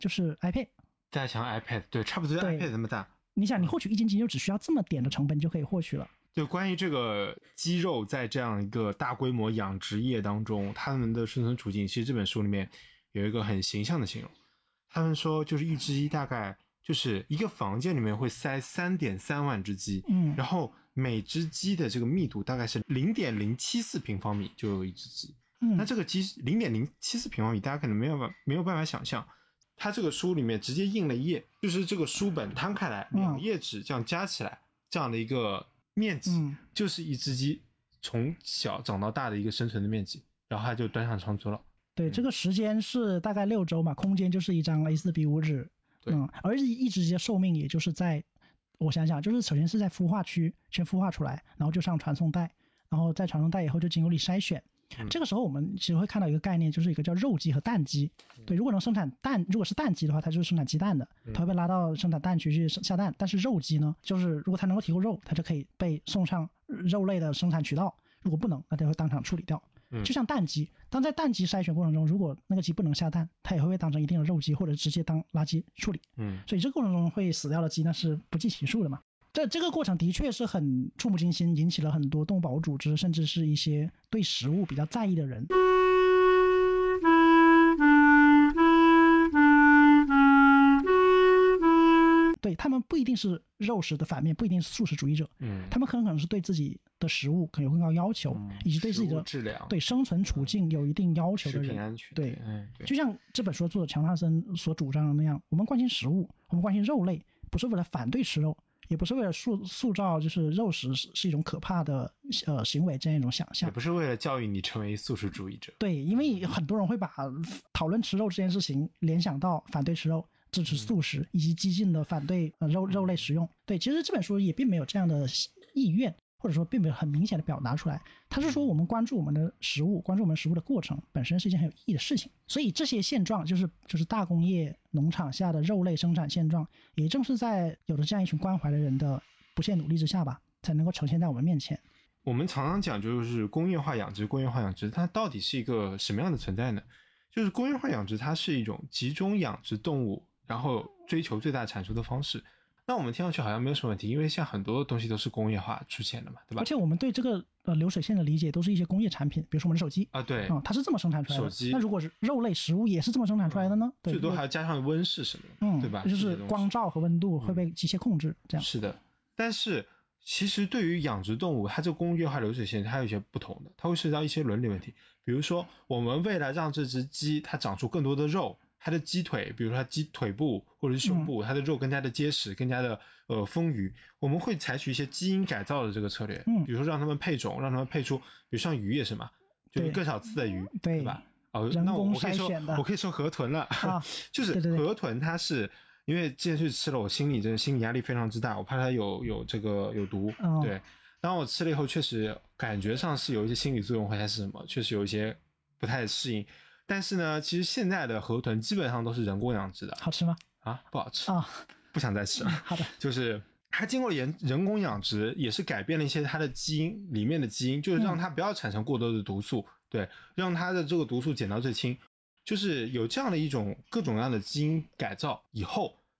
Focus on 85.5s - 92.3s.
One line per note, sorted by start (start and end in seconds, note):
85.50 87.00 F#4
87.01 87.76 E4
87.76 88.52 D4
88.53 89.29 E4
89.30 90.05 D4
90.05 90.81 C#4
90.83 91.58 F#4
91.58 92.34 E4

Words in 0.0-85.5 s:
就是 iPad，大强 iPad，对，差不多 iPad 那么大。你想，你获取一斤鸡肉只需要这么点的成本就可以获取了。就关于这个鸡肉在这样一个大规模养殖业当中，他们的生存处境，其实这本书里面有一个很形象的形容。他们说，就是一只鸡大概就是一个房间里面会塞三点三万只鸡，嗯，然后每只鸡的这个密度大概是零点零七四平方米就有一只鸡。嗯，那这个鸡零点零七四平方米，大家可能没有办没有办法想象。他这个书里面直接印了一页，就是这个书本摊开来，两页纸这样加起来，这样的一个。面积就是一只鸡从小长到大的一个生存的面积，然后它就端上餐桌了。对，这个时间是大概六周嘛，空间就是一张 A4 B 五纸。嗯，而一只鸡的寿命也就是在，我想想，就是首先是在孵化区先孵化出来，然后就上传送带，然后在传送带以后就经过你筛选。这个时候，我们其实会看到一个概念，就是一个叫肉鸡和蛋鸡。对，如果能生产蛋，如果是蛋鸡的话，它就是生产鸡蛋的，它会被拉到生产蛋区去下蛋。但是肉鸡呢，就是如果它能够提供肉，它就可以被送上肉类的生产渠道；如果不能，那它会当场处理掉。就像蛋鸡，当在蛋鸡筛选过程中，如果那个鸡不能下蛋，它也会被当成一定的肉鸡，或者直接当垃圾处理。嗯，所以这个过程中会死掉的鸡，那是不计其数的嘛。这这个过程的确是很触目惊心，引起了很多动物保护组织，甚至是一些对食物比较在意的人。